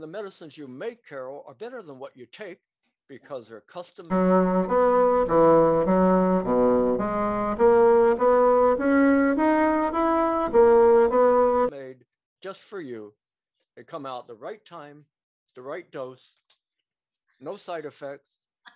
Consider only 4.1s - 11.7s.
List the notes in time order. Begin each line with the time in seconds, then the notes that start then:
4.10 F#3
4.67 B3
5.28 E3
5.85 F#3
6.43 B2
6.98 G#3
7.57 A#3
8.18 B3
8.78 C#4
9.36 D#4
9.92 E4
10.52 A#3
11.09 B3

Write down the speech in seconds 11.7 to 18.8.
made just for you. They come out the right time, the right dose, no side effects,